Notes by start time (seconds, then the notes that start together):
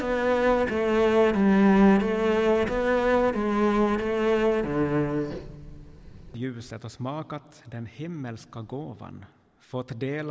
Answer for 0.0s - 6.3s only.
0.00 B3
0.69 A3
1.34 G3
2.00 A3
2.67 B3
3.34 G#3
3.99 A3
4.64 D3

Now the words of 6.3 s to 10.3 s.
ljuset och smakat den himmelska gåvan, fått del